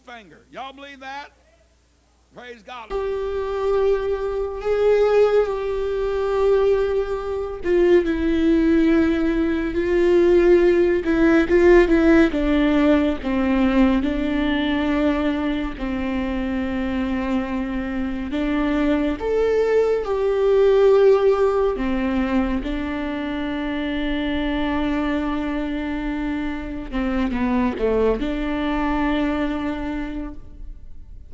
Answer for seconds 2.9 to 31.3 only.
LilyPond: \new Staff \with { instrumentName = "viola" } { \time 4/4 \tempo 4 = 70 g'2 gis'4 g'4~ | g'4. f'8 e'2 | f'4. e'8 f'8 e'8 d'4 | c'4 d'2 c'4~ |
c'2 d'4 a'4 | g'2 c'4 d'4~ | d'1 | c'8 b8 a8 d'2~ d'8 | }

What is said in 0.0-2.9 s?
finger. Y'all believe that? Praise God.